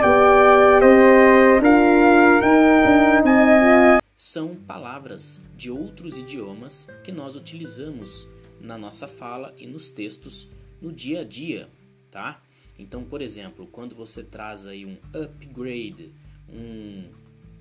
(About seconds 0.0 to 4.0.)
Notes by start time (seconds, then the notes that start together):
0.00 B3 G4 D5 G5
0.80 C4 C5 D#5
1.59 D4 F4 A#4 F5
2.41 D#4 G5
2.84 D4
3.23 C4 D#5 G#5
3.60 F4